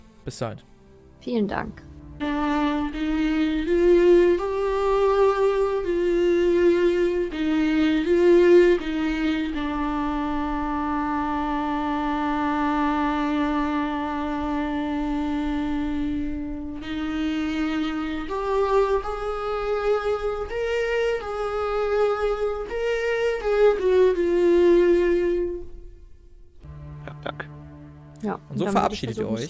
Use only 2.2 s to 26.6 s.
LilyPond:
\new Staff \with { instrumentName = "viola" } { \time 4/4 \tempo 4 = 82 d'4 dis'4 f'4 g'4~ | g'4 f'2 dis'4 | f'4 dis'4 d'2~ | d'1~ |
d'1 | dis'2 g'4 gis'4~ | gis'4 ais'4 gis'2 | ais'4 gis'8 fis'8 f'2 | }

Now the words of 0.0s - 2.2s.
Bis dahin. vielen Dank.